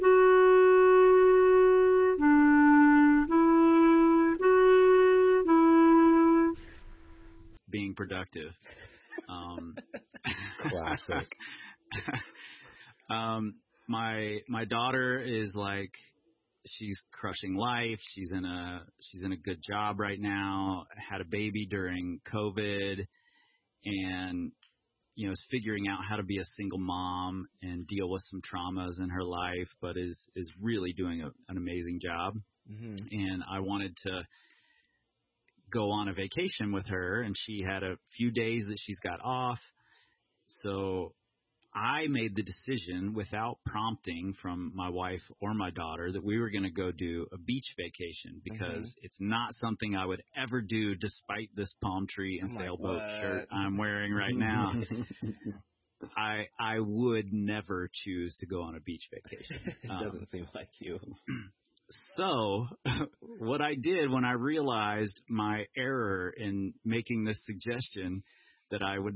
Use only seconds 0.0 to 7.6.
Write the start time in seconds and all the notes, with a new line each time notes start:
0.00 F#4
2.17 D4
3.27 E4
4.39 F#4
5.44 E4